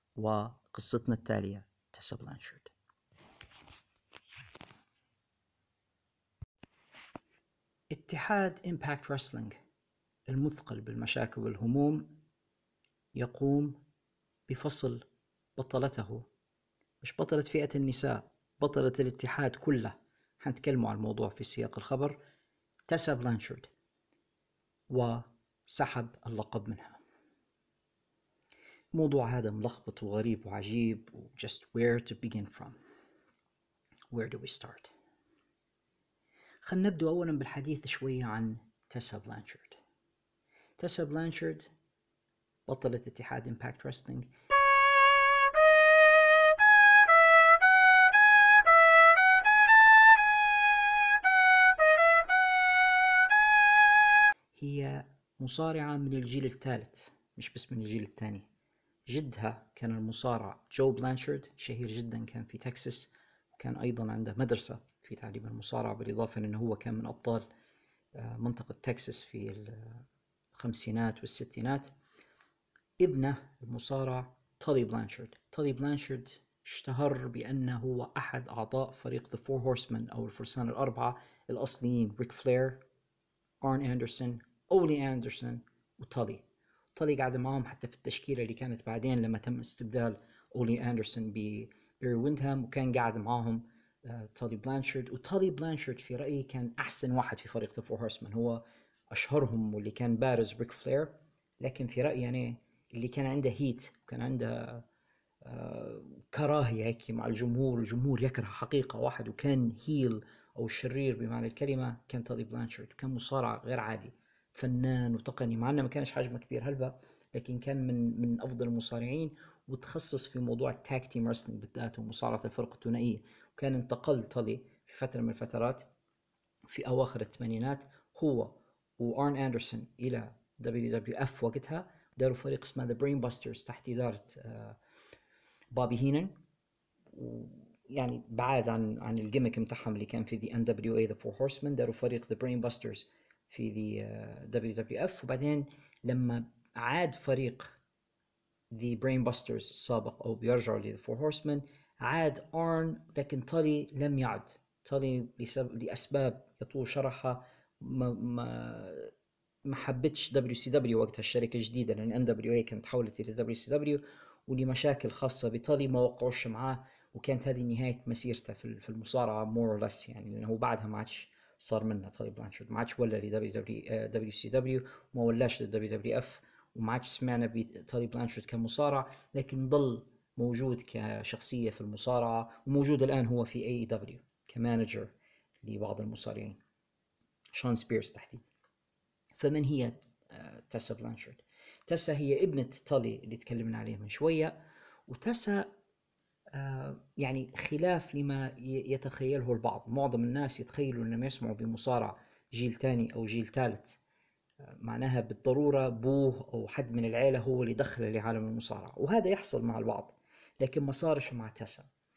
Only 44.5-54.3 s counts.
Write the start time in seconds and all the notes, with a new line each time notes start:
44.50 C#5
45.53 D#5
46.58 G#5
47.07 E5
47.60 F#5
48.12 G#5
48.65 E5
49.16 F#5
49.43 G#5
49.68 A5
50.16 G#5
51.23 F#5
51.78 D#5
51.97 E5
52.28 F#5
53.29 G#5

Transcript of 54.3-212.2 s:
هي مصارعة من الجيل الثالث مش بس من الجيل الثاني. جدها كان المصارع جو بلانشارد شهير جدا كان في تكساس وكان أيضا عنده مدرسة في تعليم المصارعة بالإضافة أنه هو كان من أبطال آه، منطقة تكساس في الخمسينات والستينات. ابنه المصارع تولي بلانشارد. تولي بلانشارد اشتهر بأنه هو أحد أعضاء فريق The Four Horsemen أو الفرسان الأربعة الأصليين ريك فلير أرن أندرسون أولي أندرسون وتولي تولي قاعد معهم حتى في التشكيلة اللي كانت بعدين لما تم استبدال أولي أندرسون ببيري ويندهام وكان قاعد معهم تولي بلانشارد وتولي بلانشارد في رأيي كان أحسن واحد في فريق The Four Horsemen هو أشهرهم واللي كان بارز ريك فلير لكن في رأيي أنا اللي كان عنده heat وكان عنده كراهية هيك مع الجمهور الجمهور يكره حقيقة واحد وكان heel أو شرير بمعنى الكلمة كان تولي بلانشارد كان مصارع غير عادي فنان وتقني مع إنه ما كانش حجمه كبير هلبا لكن كان من من أفضل المصارعين وتخصص في موضوع ال tag team wrestling بالذات ومصارعة الفرق الثنائية وكان انتقل تولي في فترة من الفترات في أواخر الثمانينات هو وأرن أندرسون إلى WWF وقتها داروا فريق اسمه The Brain Busters تحت إدارة بابي هينن يعني بعاد عن عن ال gimmick بتاعهم اللي كان في the NWA The Four Horsemen داروا فريق The Brain Busters في the WWF وبعدين لما عاد فريق The Brain Busters السابق أو بيرجعوا ل The Four Horsemen عاد ارن لكن تولي لم يعد. تولي لأسباب يطول شرحها ما ما ما حبتش WCW وقتها الشركة الجديدة لأن NWA كانت تحولت إلى WCW ولمشاكل خاصة بتولي ما وقعوش معاه وكانت هذه نهاية مسيرته في المصارعة more less يعني لأنه بعدها ما عادش صار منها تولي بلانشارد. ما عادش ولا ل W WCW وما ولاش لل WWF وما عادش سمعنا بتولي بلانشارد كمصارع لكن ضل موجود كشخصية في المصارعة وموجود الآن هو في AEW ك manager لبعض المصارعين. شون سبيرز تحديدا. فمن هي تاسا بلانشارد؟ تاسا هي ابنة تولي اللي تكلمنا عليه من شوية وتاسا يعني خلاف لما يتخيله البعض. معظم الناس يتخيلوا إنهم يسمعوا بمصارع جيل ثاني أو جيل ثالث معناها بالضرورة بوه أو حد من العيلة هو اللي دخله لعالم المصارعة. وهذا يحصل مع البعض لكن ما صارش مع تسا.